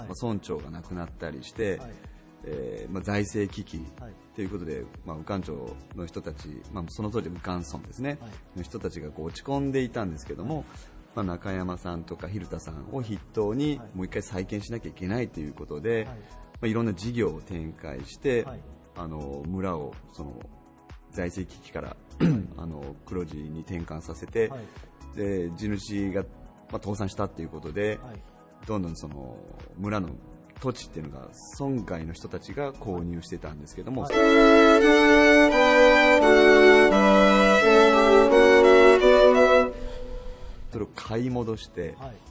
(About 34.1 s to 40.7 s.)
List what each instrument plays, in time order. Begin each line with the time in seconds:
34.10 bassoon C#4, horn E4, viola A4, violin E5
34.80 bassoon D4, horn D4, violin F#5
35.49 bassoon B3, viola B4, violin G5
36.19 bassoon A3, viola F#4, violin F#5
36.89 bassoon G3, viola B4, violin E5
37.60 bassoon A3, horn C#4, viola A4
37.93 viola G4
38.29 bassoon A#3, viola F#4, violin F#5
38.63 violin E5
38.99 bassoon B3, horn B3, violin D5
39.34 violin E5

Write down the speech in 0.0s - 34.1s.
まあ、村長が亡くなったりして、はい。えーまあ、財政危機はい。ということで、まあ、宇漢町の人たち、まあ、その当時宇漢村ですね、はい。の人たちがこう落ち込んでいたんですけども、まあ、中山さんとか蛭田さんを筆頭にはい。もう一回再建しなきゃいけないということで、はい。まあ、いろんな事業を展開して、はい。あの村をその財政危機からあの黒字に転換させて、はい。で地主が、まあ、倒産したっていうことで、はい。どんどんその村の土地っていうのが村外の人たちが購入してたんですけども、はい。